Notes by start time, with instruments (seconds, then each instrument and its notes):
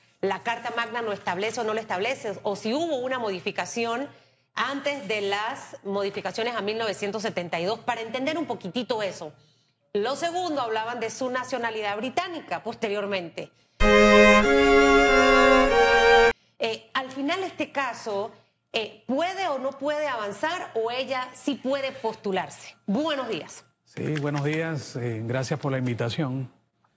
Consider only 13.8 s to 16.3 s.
13.80 cello G#3, viola G#4, violin C5 D#5
14.41 cello C#4, violin C#5 F5
15.07 cello C4
15.68 cello A#3, viola A#4, violin G5